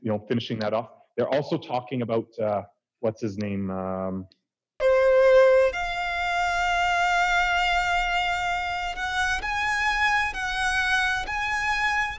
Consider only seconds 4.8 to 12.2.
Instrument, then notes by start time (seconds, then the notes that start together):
violin
4.80 C5
5.72 F5
8.95 F#5
9.41 G#5
10.33 F#5
11.26 G#5